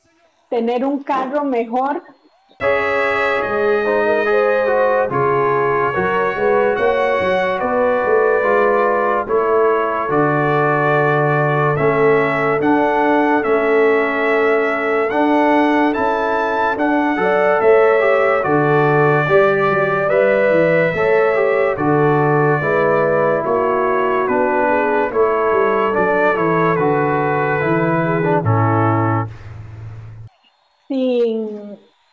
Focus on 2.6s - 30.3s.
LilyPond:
<<
  \new Staff \with { instrumentName = "trumpet" } { \time 4/4 \tempo 4 = 72 e''4 dis''2 cis''4~ | cis''4 fis''4 d''2 | cis''4 d''2 e''4 | fis''4 e''2 fis''4 |
a''4 fis''4 e''4 d''4~ | d''4 e''2 d''4~ | d''4 cis''4 b'4 cis''4 | d''8 cis''8 b'2 a'4 | }
  \new Staff \with { instrumentName = "horn" } { \time 4/4 cis''4. c''16 ais'16 c''4 gis'4 | ais'8 b'8 cis''4 b'2 | a'1~ | a'1~ |
a'4. d''8 cis''4 a'4 | d''2 cis''4 a'4 | b'4 fis'4. gis'8 a'4~ | a'2~ a'8 gis'8 e'4 | }
  \new Staff \with { instrumentName = "trombone" } { \time 4/4 gis'4. dis'8 gis'8 fis'8 f'4 | fis'2. f'4 | e'4 fis'2 cis'4 | d'4 cis'2 d'4 |
e'4 d'8 a'4 g'8 fis'4 | g'4 b'4 a'8 g'8 fis'4 | e'2 d'4 e'4 | d'8 e'8 fis'4 e'8. d'16 cis'4 | }
  \new Staff \with { instrumentName = "tuba" } { \time 4/4 cis'4 gis2 cis4 | fis8 gis8 ais8 fis8 b8 a8 gis4 | a4 d2 a4 | d'4 a2 d'4 |
cis'4 d'8 fis8 a4 d4 | g8 fis8 g8 e8 a4 d4 | gis4 ais4 b4 a8 g8 | fis8 e8 d4 e4 a,4 | }
>>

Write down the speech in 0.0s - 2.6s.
tener un carro mejor